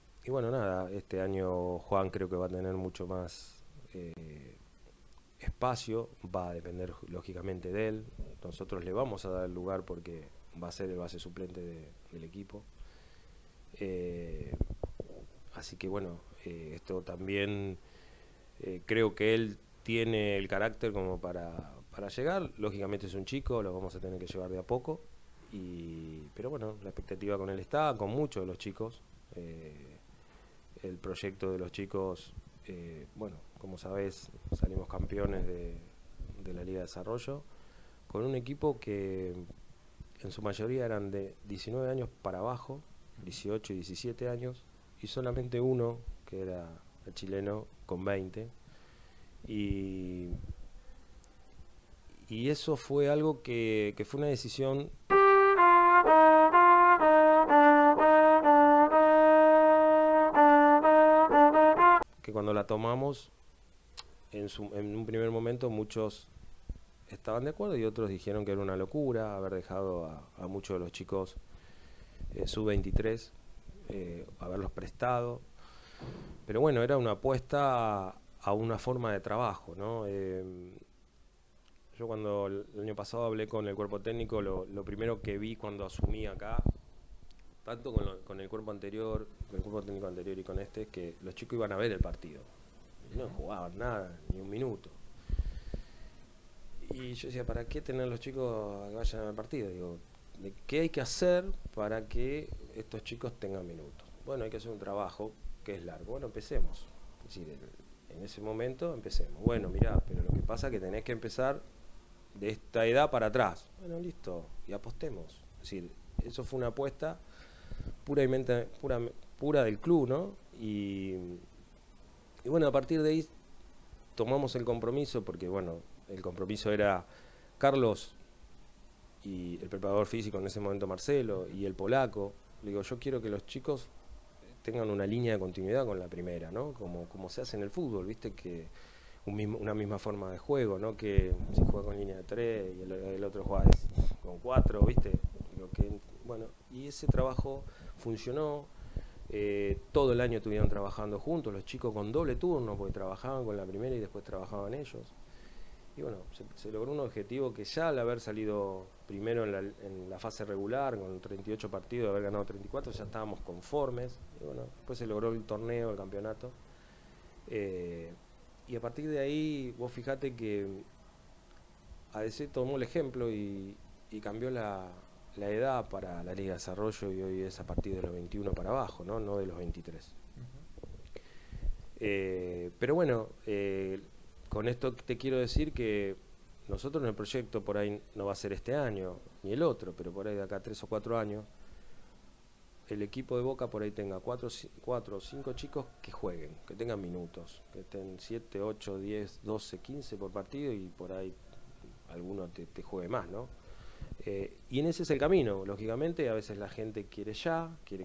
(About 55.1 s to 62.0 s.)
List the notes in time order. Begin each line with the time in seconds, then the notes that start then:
55.10 G4
55.57 F4
56.07 D#4
56.52 F4
57.00 D#4
57.49 D4
57.99 D#4
58.43 D4
58.90 D#4
60.35 D4
60.82 D#4
61.31 D4
61.52 D#4
61.77 F4